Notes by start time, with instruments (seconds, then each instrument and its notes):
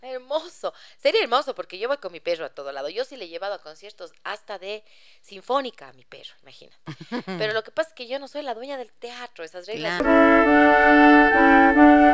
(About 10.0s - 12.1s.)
10.00 bassoon C#4, clarinet E4, oboe A4, flute E5
10.43 bassoon D4, clarinet D4, flute F#5
11.30 bassoon C#4, clarinet E4, flute G5
11.73 clarinet D4, bassoon D4, flute F#5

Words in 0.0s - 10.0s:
Hermoso, sería hermoso porque yo voy con mi perro a todo lado. Yo sí le he llevado a conciertos hasta de sinfónica a mi perro, imagínate. Pero lo que pasa es que yo no soy la dueña del teatro, esas reglas